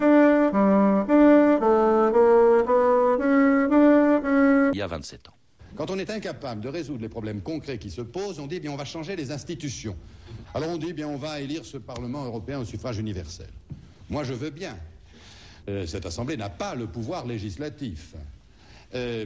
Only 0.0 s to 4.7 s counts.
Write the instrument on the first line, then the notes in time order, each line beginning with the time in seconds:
bassoon
0.00 D4
0.51 G3
1.07 D4
1.60 A3
2.11 A#3
2.65 B3
3.17 C#4
3.69 D4
4.22 C#4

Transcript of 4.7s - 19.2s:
y a 27 ans. Quand on est incapable de résoudre les problèmes concrets qui se posent, on dit bien on va changer les institutions. Alors on dit bien on va élire ce Parlement européen au suffrage universel. Moi je veux bien. Euh, cette Assemblée n'a pas le pouvoir législatif, euh,